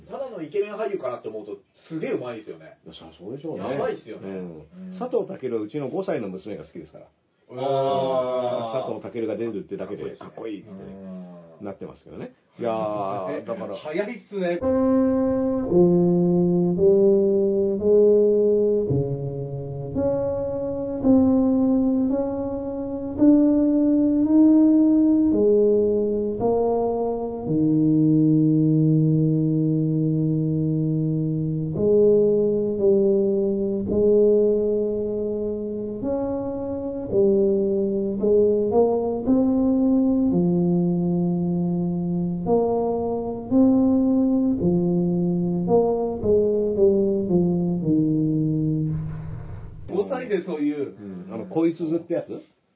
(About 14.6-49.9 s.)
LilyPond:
\new Staff \with { instrumentName = "tuba" } { \time 4/4 \tempo 4 = 56 c'4 f4 g4 gis4 | cis4 cis'4 c'4 cis'4 | d'4 dis'4 gis4 ais4 | dis1 |
gis4 g4 gis2 | cis'4 g4 gis8 ais8 c'4 | f2 ais4 c'4 | f4 ais8 gis8 g8 f8 dis4 | }